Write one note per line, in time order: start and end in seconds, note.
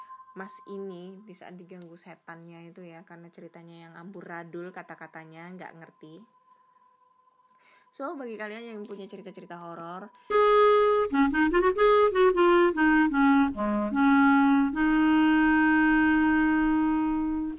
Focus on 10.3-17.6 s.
10.30 11.10 G#4
11.10 11.30 C#4
11.30 11.50 D#4
11.51 11.60 F4
11.60 11.70 F#4
11.75 12.11 G#4
12.11 12.31 F#4
12.33 12.73 F4
12.73 13.09 D#4
13.09 13.49 C#4
13.53 13.91 G#3
13.91 14.72 C#4
14.72 17.54 D#4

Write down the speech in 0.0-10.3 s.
Mas ini di saat diganggu setannya itu ya karena ceritanya yang amburadul kata-katanya nggak ngerti. So bagi kalian yang punya cerita-cerita horor,